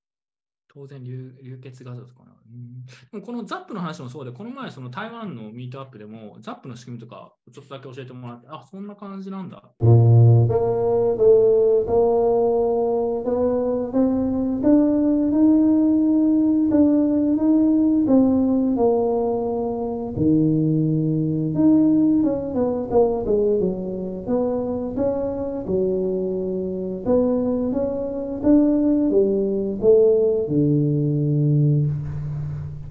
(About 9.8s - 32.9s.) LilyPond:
\new Staff \with { instrumentName = "tuba" } { \time 4/4 \tempo 4 = 87 ais,4 ais4 a4 ais4~ | ais4 b4 c'4 d'4 | dis'2 d'4 dis'4 | c'4 ais2 dis4~ |
dis4 dis'4 cis'8 b8 ais8 gis8 | fis4 b4 cis'4 fis4~ | fis4 b4 cis'4 d'4 | g4 a4 d2 | }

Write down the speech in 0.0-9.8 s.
当然流、流血画像とかな。うんこの ZAP の話もそうで、この前その台湾のミートアップでも ZAP の仕組みとかちょっとだけ教えてもらって、あ、そんな感じなんだ。